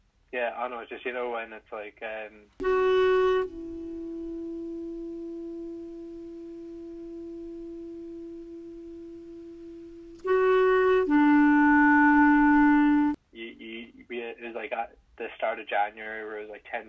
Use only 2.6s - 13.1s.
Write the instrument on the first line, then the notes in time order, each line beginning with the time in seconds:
clarinet
2.60 F#4
3.44 E4
10.24 F#4
11.06 D4